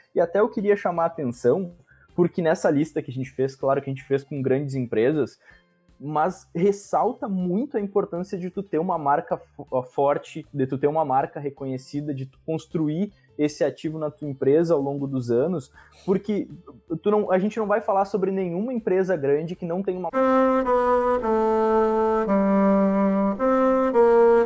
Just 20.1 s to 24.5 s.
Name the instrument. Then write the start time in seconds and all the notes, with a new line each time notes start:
bassoon
20.13 C4
20.64 B3
21.22 A3
22.26 G3
23.38 C4
23.92 A#3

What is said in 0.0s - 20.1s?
E até eu queria chamar a atenção, porque nessa lista que a gente fez, claro que a gente fez com grandes empresas, mas ressalta muito a importância de tu ter uma marca forte, de tu ter uma marca reconhecida, de tu construir esse ativo na tua empresa ao longo dos anos, porque tu não, a gente não vai falar sobre nenhuma empresa grande que não tem uma